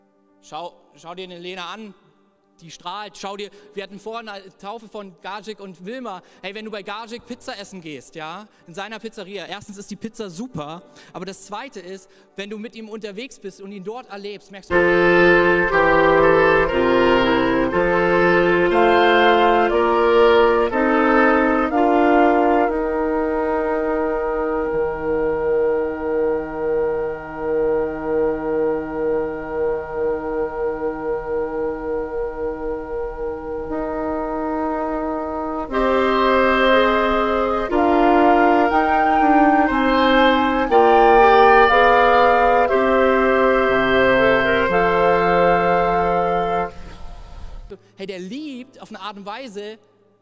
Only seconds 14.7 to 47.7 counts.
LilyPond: <<
  \new Staff \with { instrumentName = "flute" } { \time 4/4 \tempo 4 = 60 c''1 | f''4 d''4 dis''4 f''4 | g''1~ | g''1~ |
g''1~ | g''4 dis''2 f''4 | g''4 gis''4 g''4 f''4 | e''2 f''2 | }
  \new Staff \with { instrumentName = "oboe" } { \time 4/4 a'4 g'8 a'8 ais'4 a'4 | c''4 ais'4 a'4 ais'4~ | ais'1~ | ais'1~ |
ais'1~ | ais'4 c''2 ais'4~ | ais'4 c''4 d''2 | c''1 | }
  \new Staff \with { instrumentName = "clarinet" } { \time 4/4 f'4 g'4 f'8 e'8 f'4~ | f'2 dis'4 f'4 | dis'1~ | dis'1~ |
dis'1~ | dis'4 g'4 gis'4 f'4 | dis'2 f'8 g'8 gis'4 | g'4. a'16 ais'16 a'2 | }
  \new Staff \with { instrumentName = "bassoon" } { \time 4/4 f4 e4 c4 f4 | a4 ais4 c'4 d'4 | dis'2 dis2~ | dis1~ |
dis2. dis'4~ | dis'4 c'2 d'4 | dis'8 d'8 c'4 ais4 b4 | c'4 c4 f2 | }
>>